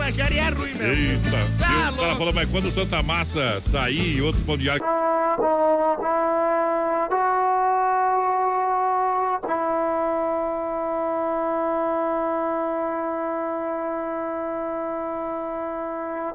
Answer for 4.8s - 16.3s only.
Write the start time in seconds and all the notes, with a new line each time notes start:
4.80 E4
5.40 D#4
6.01 E4
7.10 F#4
9.46 E4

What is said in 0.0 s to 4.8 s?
é que era e é ruim mesmo. Eita! Tá o cara falou, mas quando o Santa Massa sair e outro pão de alho